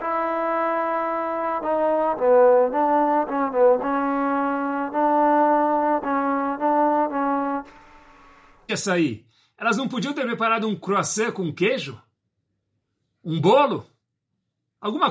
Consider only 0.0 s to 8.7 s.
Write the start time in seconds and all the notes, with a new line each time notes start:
0.00 E4
1.62 D#4
2.17 B3
2.71 D4
3.27 C#4
3.51 B3
3.82 C#4
4.92 D4
6.04 C#4
6.59 D4
7.09 C#4